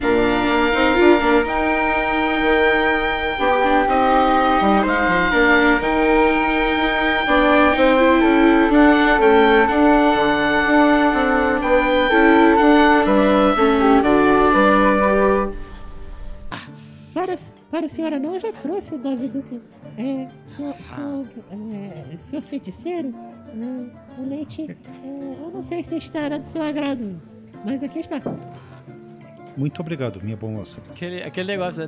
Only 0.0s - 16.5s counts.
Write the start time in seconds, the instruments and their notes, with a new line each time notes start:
0.00 bassoon A#2, viola D4, flute A#4, oboe F5
0.48 bassoon A#3
0.72 bassoon C4, viola D#4
0.94 bassoon D4, viola F4
1.20 bassoon A#3, viola D4
1.44 bassoon D#4, viola D#4, oboe G5
2.40 bassoon D#3
3.38 bassoon B3, viola D4, flute G4
3.49 viola G4
3.63 viola D4
3.87 bassoon C4, viola D#4, oboe D#5
4.60 bassoon G3
4.82 bassoon G#3, flute C5, oboe F5
5.07 bassoon F3
5.30 bassoon A#3, viola D4, flute A#4
5.79 bassoon D#3, viola D#4, oboe G5
6.76 bassoon D#4
7.26 bassoon B3, viola D4, flute D5
7.72 bassoon C4, viola D#4, flute C5
7.98 viola E4
8.20 bassoon C#4, flute A4
8.68 bassoon D4, viola D4, oboe F#5
9.18 viola A3, bassoon C#4, oboe G5
9.67 viola D4, bassoon D4, oboe F#5
10.15 bassoon D3
10.65 bassoon D4
11.13 bassoon C4
11.61 bassoon B3, flute B4, oboe G5
12.09 bassoon C#4, viola E4, flute A4
12.56 viola D4, bassoon D4, oboe F#5
13.05 bassoon G3, flute B4, oboe E5
13.55 bassoon A3, viola C#4, flute A4
13.80 flute G4
14.02 bassoon D3, viola D4, flute F#4, oboe D5
14.53 bassoon G3, flute B4
15.03 viola G4